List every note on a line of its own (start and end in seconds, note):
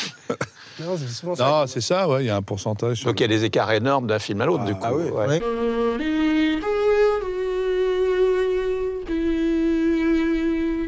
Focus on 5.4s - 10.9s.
5.40 5.99 A#3
5.99 6.60 D#4
6.61 7.21 G#4
7.21 9.03 F#4
9.08 10.88 E4